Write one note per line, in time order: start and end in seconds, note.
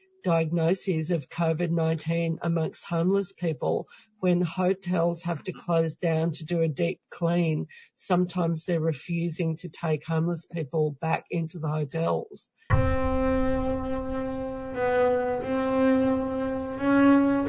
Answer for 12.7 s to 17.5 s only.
12.70 14.75 C4
14.75 15.42 B3
15.42 16.78 C4
16.78 17.46 C#4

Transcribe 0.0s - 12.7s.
diagnoses of COVID-19 amongst homeless people, when hotels have to close down to do a deep clean, sometimes they're refusing to take homeless people back into the hotels.